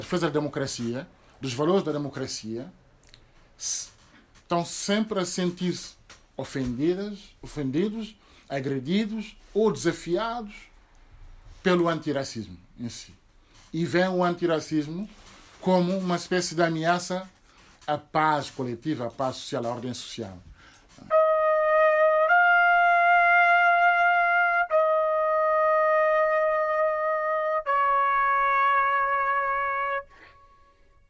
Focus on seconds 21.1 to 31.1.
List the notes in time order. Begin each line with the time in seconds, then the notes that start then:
21.10 D#5
22.28 F5
24.69 D#5
27.65 C#5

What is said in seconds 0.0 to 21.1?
defesa da democracia, dos valores da democracia, estão sempre a sentir-se ofendidas, ofendidos, agredidos ou desafiados pelo antiracismo em si. E vem o antiracismo como uma espécie de ameaça à paz coletiva, à paz social, à ordem social.